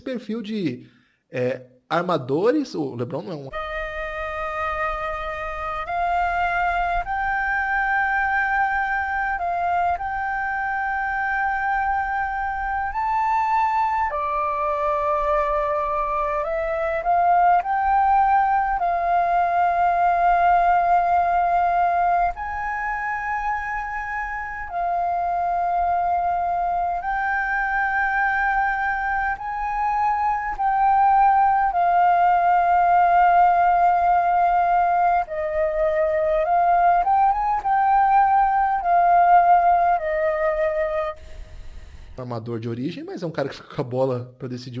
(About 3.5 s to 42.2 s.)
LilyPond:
\new Staff \with { instrumentName = "flute" } { \time 4/4 \tempo 4 = 51 dis''2 f''4 g''4~ | g''4 f''8 g''2~ g''8 | a''4 d''2 e''8 f''8 | g''4 f''2. |
gis''2 f''2 | g''2 gis''4 g''4 | f''2. dis''4 | f''8 g''16 gis''16 g''4 f''4 dis''4 | }